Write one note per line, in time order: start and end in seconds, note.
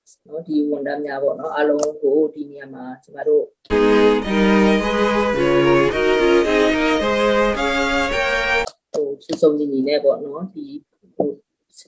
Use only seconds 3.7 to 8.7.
3.70 4.25 G#3
3.70 4.24 B3
3.70 4.24 D#4
3.70 4.22 G#4
4.22 4.78 G3
4.22 4.81 D#4
4.22 5.32 D#5
4.28 4.80 A#4
4.78 5.33 G#3
4.78 5.35 G#4
4.78 5.62 B4
5.33 5.88 C#3
5.33 5.90 F4
5.39 5.90 C#5
5.62 5.76 A#4
5.78 5.92 G#4
5.90 6.18 D#4
5.90 6.18 F#4
5.90 6.44 A#4
5.90 7.56 D#5
6.18 6.45 C#4
6.18 6.45 F4
6.44 6.72 C4
6.44 7.00 D#4
6.44 6.71 G#4
6.72 6.99 A#3
6.72 7.00 A#4
6.99 7.54 G#3
6.99 8.11 G#4
6.99 7.55 C5
7.55 8.10 C#4
7.55 8.65 C#5
7.55 8.11 F5
8.11 8.65 A#3
8.11 8.65 A#4
8.11 8.65 G5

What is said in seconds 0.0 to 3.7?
နော်ဒီဝန်ထမ်းများပေါ့နော်အားလုံးကိုဒီနေရာမှာကျမတို့